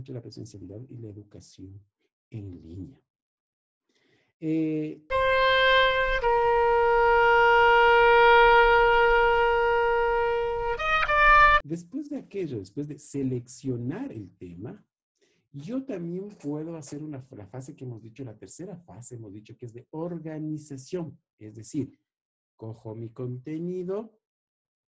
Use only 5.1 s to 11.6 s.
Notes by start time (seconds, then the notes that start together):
5.10 C5
6.21 A#4
10.77 D#5
11.07 D5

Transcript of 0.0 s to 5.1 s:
entre la presencialidad y la educación en línea. Eh,